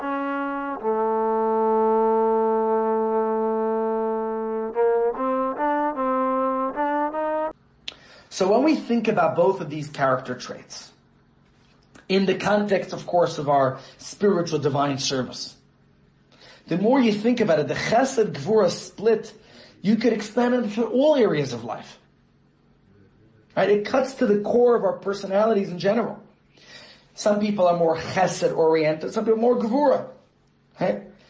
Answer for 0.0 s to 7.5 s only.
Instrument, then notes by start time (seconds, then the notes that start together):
trombone
0.00 C#4
0.80 A3
4.73 A#3
5.16 C4
5.57 D4
5.94 C4
6.74 D4
7.12 D#4